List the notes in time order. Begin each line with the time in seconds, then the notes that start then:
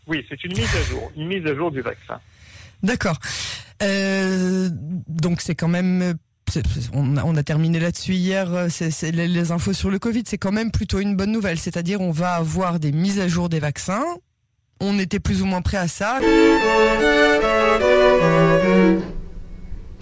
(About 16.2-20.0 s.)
16.20 C#4 E4 A4 A5
16.59 A3 A4 C#5
16.99 D4 D5 F#5
17.41 A3 C#5 E5
17.60 G#4
17.79 B3 F#4 B4 D5
18.19 E3 G4 C#5
18.61 F#3 F#4 A#4
18.81 E4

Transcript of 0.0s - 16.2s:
Oui, c'est une mise à jour, une mise à jour du vaccin. D'accord. Donc c'est quand même on a, terminé là-dessus hier, c'est les infos sur le Covid, c'est quand même plutôt une bonne nouvelle. C'est-à-dire on va avoir des mises à jour des vaccins. On était plus ou moins prêt à ça.